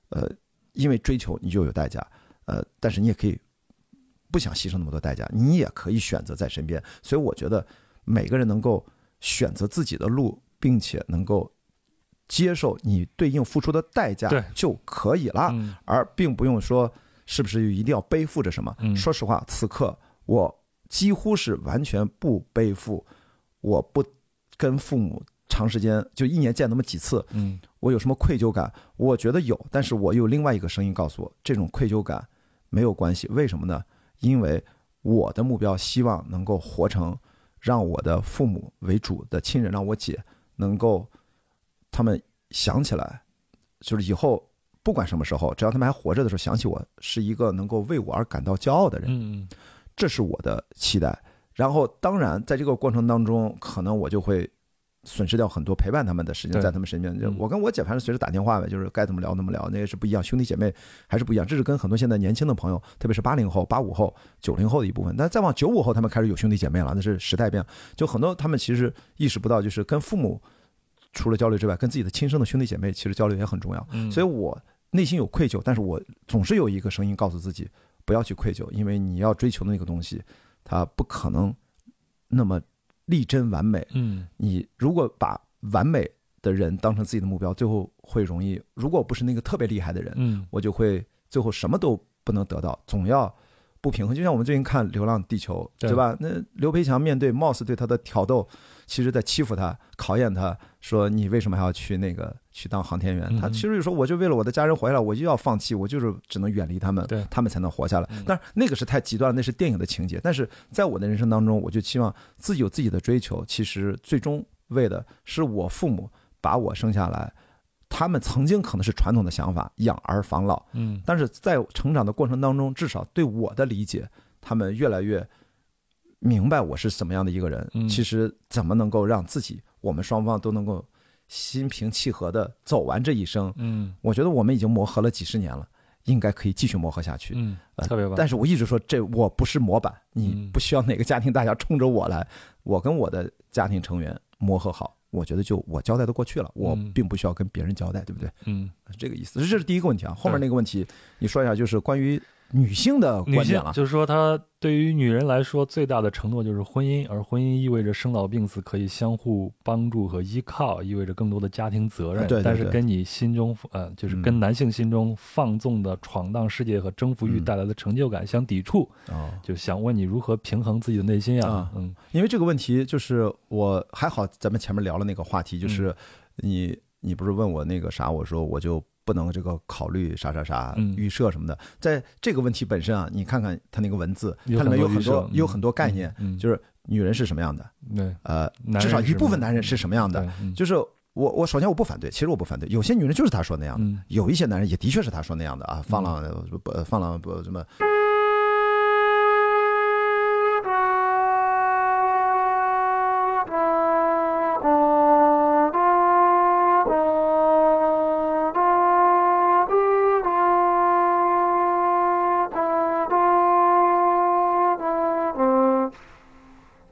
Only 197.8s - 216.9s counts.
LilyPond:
\new Staff \with { instrumentName = "trombone" } { \time 4/4 \tempo 4 = 106 gis'1~ | gis'4 fis'2.~ | fis'2 e'2 | d'2 f'2 |
dis'2. f'4~ | f'4 g'4 f'2~ | f'2 e'4 f'4~ | f'2 e'4 c'4 | }